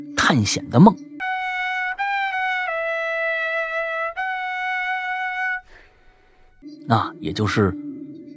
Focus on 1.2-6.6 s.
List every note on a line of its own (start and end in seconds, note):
1.20 1.93 F#5
1.97 2.32 G5
2.32 2.67 F#5
2.67 4.13 E5
4.16 5.62 F#5